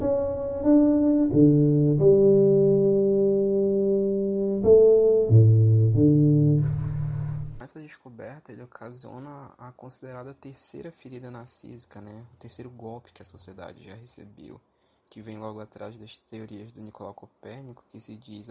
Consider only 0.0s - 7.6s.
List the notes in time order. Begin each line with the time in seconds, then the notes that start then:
0.00 C#4
0.63 D4
1.32 D3
1.99 G3
4.63 A3
5.29 A2
5.94 D3